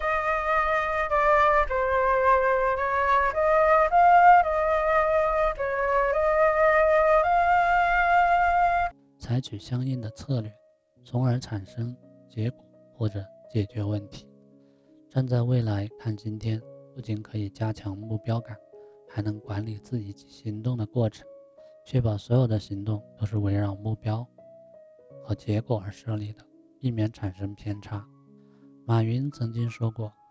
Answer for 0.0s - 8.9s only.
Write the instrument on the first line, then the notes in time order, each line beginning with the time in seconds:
flute
0.00 D#5
1.09 D5
1.69 C5
2.76 C#5
3.33 D#5
3.90 F5
4.43 D#5
5.57 C#5
6.12 D#5
7.23 F5